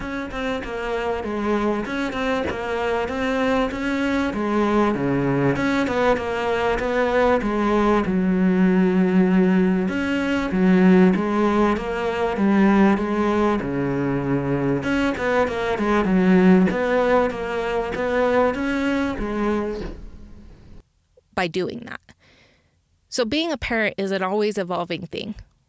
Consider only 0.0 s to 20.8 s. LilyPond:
\new Staff \with { instrumentName = "cello" } { \time 4/4 \tempo 4 = 97 cis'8 c'8 ais4 gis4 cis'8 c'8 | ais4 c'4 cis'4 gis4 | cis4 cis'8 b8 ais4 b4 | gis4 fis2. |
cis'4 fis4 gis4 ais4 | g4 gis4 cis2 | cis'8 b8 ais8 gis8 fis4 b4 | ais4 b4 cis'4 gis4 | }